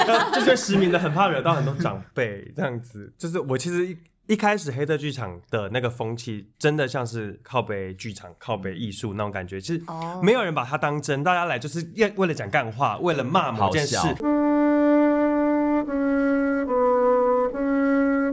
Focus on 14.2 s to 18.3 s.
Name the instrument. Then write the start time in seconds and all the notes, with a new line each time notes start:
bassoon
14.20 D4
15.86 C#4
16.66 B3
17.53 C#4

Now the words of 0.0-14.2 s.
就是实名的，很怕惹到很多长辈这样子。就是我其实一一开始黑色剧场的那个风气，真的像是靠北剧场、靠北艺术那种感觉，其实哦没有人把它当真，大家来就是要为了讲干话，为了骂某件事。